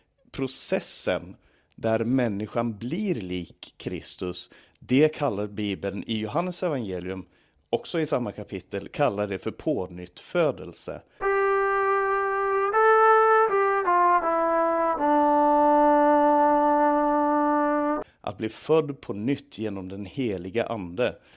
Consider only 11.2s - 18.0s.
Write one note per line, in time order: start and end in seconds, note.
11.21 12.72 G4
12.72 13.48 A4
13.49 13.85 G4
13.85 14.22 F4
14.22 14.97 E4
14.97 18.01 D4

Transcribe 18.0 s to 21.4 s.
Att bli född på nytt genom den heliga ande.